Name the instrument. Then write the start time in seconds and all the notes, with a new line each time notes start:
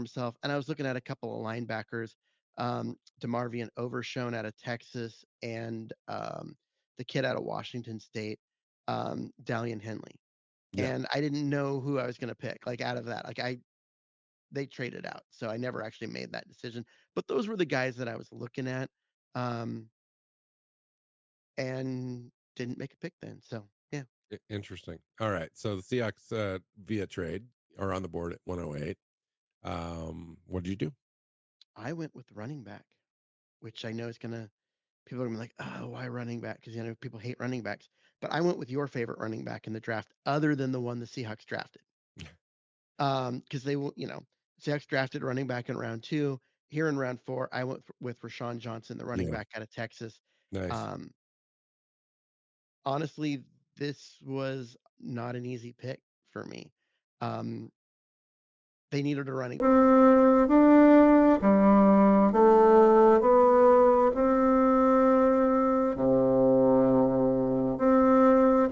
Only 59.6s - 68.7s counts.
bassoon
59.60 C4
60.48 D4
61.41 G3
62.32 A3
63.20 B3
64.14 C4
65.96 C3
67.77 C4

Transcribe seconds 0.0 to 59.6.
himself. And I was looking at a couple of linebackers, um, DeMarvion Overshown out of Texas and um, the kid out of Washington State, um, Daiyan Henley. Yeah. And I didn't know who I was going to pick. Like out of that, like I they traded out. So I never actually made that decision. But those were the guys that I was looking at. Um, and didn't make a pick then. So. Interesting. All right. So the Seahawks uh, via trade are on the board at 108. Um, what did you do? I went with running back, which I know is gonna people are gonna be like, oh, why running back? Because you know people hate running backs. But I went with your favorite running back in the draft, other than the one the Seahawks drafted. um, because they will, you know, Seahawks drafted running back in round two. Here in round four, I went with Roschon Johnson, the running yeah. back out of Texas. Nice. Um, honestly, this was not an easy pick for me. Um, they needed a running